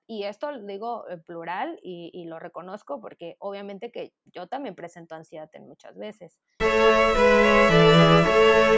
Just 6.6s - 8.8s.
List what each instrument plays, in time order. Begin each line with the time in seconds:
6.60 cello A3, viola A4, violin C#5 E5
7.15 cello G#3, violin B4, viola B4
7.42 violin C#5
7.68 cello E3, viola A4, violin D5
7.97 viola G#4
8.23 cello A3, viola A4, violin C#5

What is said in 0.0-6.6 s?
Y esto lo digo en plural y, lo reconozco porque obviamente que yo también presento ansiedad en muchas veces.